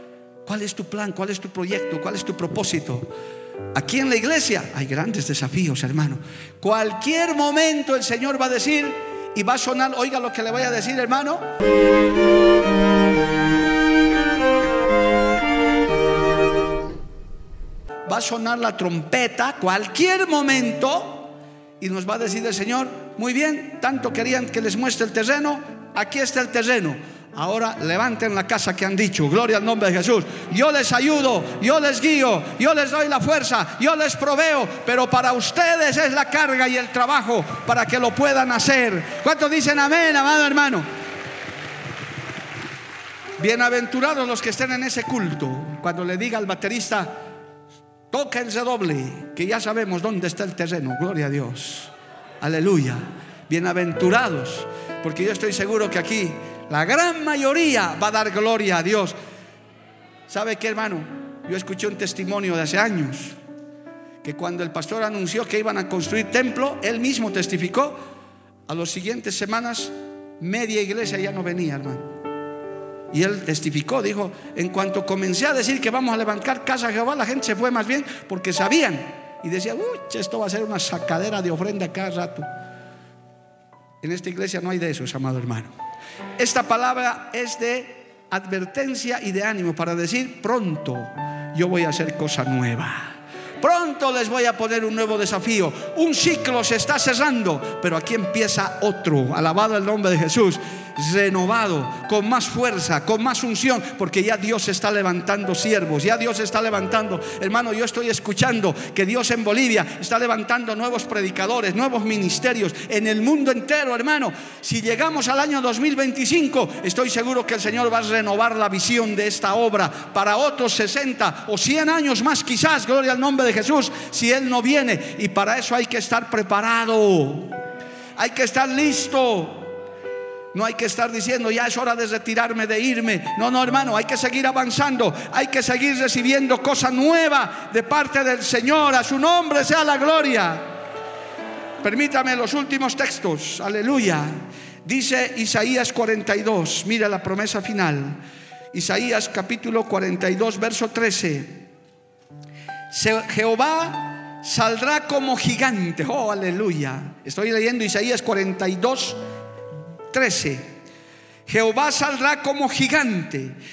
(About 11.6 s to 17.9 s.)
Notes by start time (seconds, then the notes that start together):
11.60 G#3 D#4 G#4 C5
12.14 F4 A#4 D5
12.61 G3 D#4 D#5
13.14 D#3 G5
13.62 D#4
14.13 D4
14.38 C4 C5
14.64 A#3
14.87 G#3 F5
15.39 A#3 D4 A#4
15.87 D#3 G4 D#5